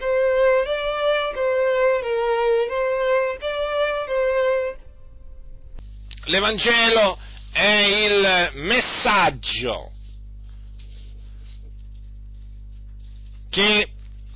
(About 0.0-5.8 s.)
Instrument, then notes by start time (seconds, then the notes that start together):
violin
0.00 C5
0.65 D5
1.35 C5
2.01 A#4
2.68 C5
3.41 D5
4.07 C5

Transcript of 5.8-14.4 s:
L'Evangelo è il messaggio che